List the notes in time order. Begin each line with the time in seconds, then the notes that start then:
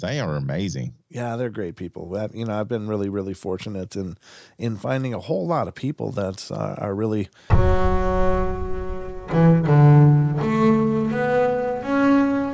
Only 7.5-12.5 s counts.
7.50 F#3
9.31 E3
9.67 D3
10.41 A3
11.11 B3
11.82 C#4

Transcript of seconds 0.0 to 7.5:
They are amazing. Yeah, they're great people. You know, I've been really, really fortunate in in finding a whole lot of people that uh, are really